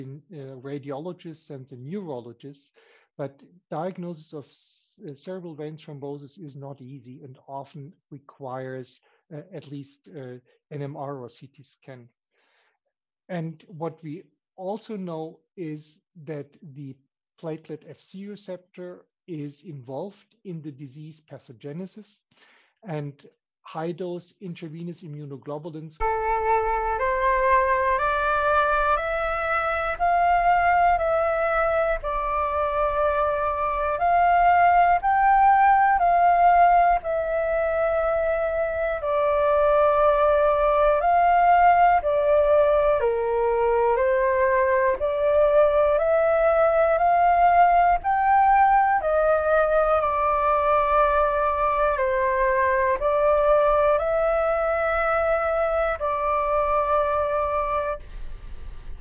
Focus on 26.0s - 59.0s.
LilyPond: \new Staff \with { instrumentName = "flute" } { \time 4/4 \tempo 4 = 60 a'4 c''4 d''4 e''4 | f''4 e''4 d''2 | f''4 g''4 f''4 e''4~ | e''4 d''2 f''4 |
d''4 ais'4 c''4 d''4 | e''4 f''4 g''4 dis''4 | d''2 c''4 d''4 | e''2 d''2 | }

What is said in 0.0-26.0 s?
uh, radiologists and the neurologists. But diagnosis of uh, cerebral vein thrombosis is not easy and often requires uh, at least uh, NMR or CT scan. And what we also know is that the platelet FC receptor is involved in the disease pathogenesis. And high dose intravenous immunoglobulins